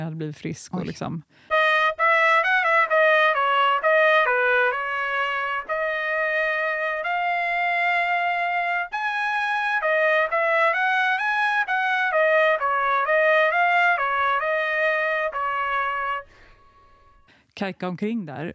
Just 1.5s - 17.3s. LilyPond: \new Staff \with { instrumentName = "trumpet" } { \time 4/4 \tempo 4 = 130 dis''4 e''4 fis''8 e''8 dis''4 | cis''4 dis''4 b'4 cis''4~ | cis''4 dis''2. | f''1 |
gis''2 dis''4 e''4 | fis''4 gis''4 fis''4 dis''4 | cis''4 dis''4 f''4 cis''4 | dis''2 cis''2 | }